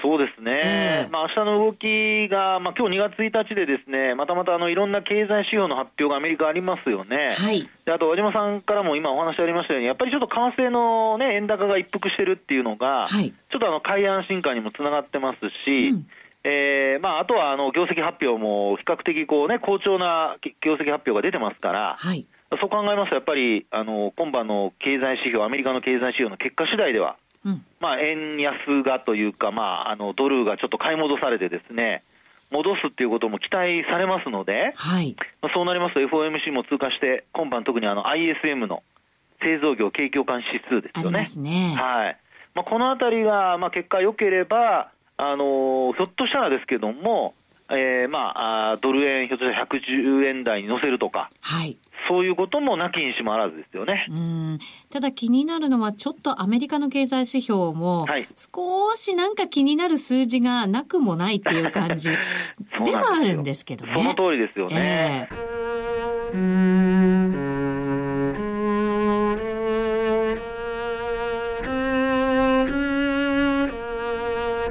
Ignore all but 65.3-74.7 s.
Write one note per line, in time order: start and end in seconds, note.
65.33 66.33 A#3
66.33 67.33 F#3
67.33 68.35 C#3
68.36 69.37 G#3
69.37 70.36 A3
70.36 71.63 A#3
71.66 72.67 C4
72.69 73.69 C#4
73.69 74.70 A#3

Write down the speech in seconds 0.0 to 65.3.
そうですね。まあ明日の動きが、まあ今日2月1日でですね、またまたあの、いろんな経済指標の発表がアメリカありますよね。はい。で、あと輪島さんからも今お話ありましたように、やっぱりちょっと為替のね、円高が一服してるっていうのが、はい、ちょっとあの、海安進化にもつながってますし、うん。えー、まあ、あとは、あの、業績発表も比較的こうね、好調な業績発表が出てますから、はい、そう考えますと、やっぱり、あの、今晩の経済指標、アメリカの経済指標の結果次第では、うん、まあ、円安がというか、まあ、あの、ドルがちょっと買い戻されてですね、戻すっていうことも期待されますので、はい、まあ、そうなりますと FOMC も通過して、今晩特にあの ISM の 製造業景況感指数ですよね。ありますね。はい。まあ、このあたりが、まあ、結果良ければ、あのー、ひょっとしたらですけども、えー、まあ、ドル円、ひょっとしたら110円台に乗せるとか、はい。そういうこともなきにしもあらずですよね。うんただ気になるのは、ちょっとアメリカの経済指標も、少しなんか気になる数字がなくもないっていう感じではあるんですけどね。その通りですよね。